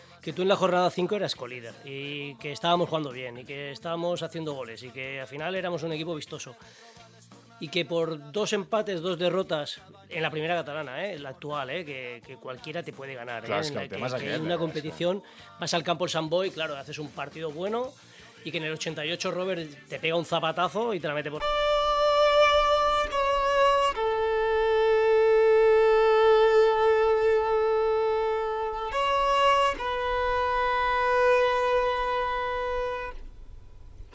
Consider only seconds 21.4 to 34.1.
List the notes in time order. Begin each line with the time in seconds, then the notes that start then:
21.40 D5
23.11 C#5
23.95 A4
28.92 C#5
29.78 B4